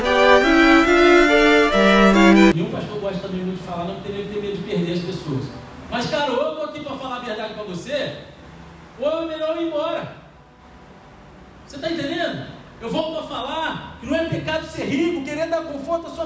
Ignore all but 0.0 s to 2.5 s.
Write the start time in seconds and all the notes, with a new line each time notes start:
0.00 B3 G4 D5 G5
0.42 C#4 E4 E5
0.85 D4 F4 F5
1.28 A4 D5
1.71 G3 A#4 E5
2.12 E4 C#5 F5
2.34 B4 G5